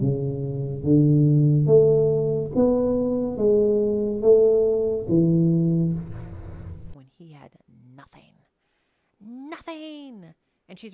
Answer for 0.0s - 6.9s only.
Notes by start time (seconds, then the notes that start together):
0.00 C#3
0.83 D3
1.66 A3
2.55 B3
3.37 G#3
4.21 A3
5.08 E3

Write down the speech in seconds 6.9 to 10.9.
when he had nothing nothing. And she's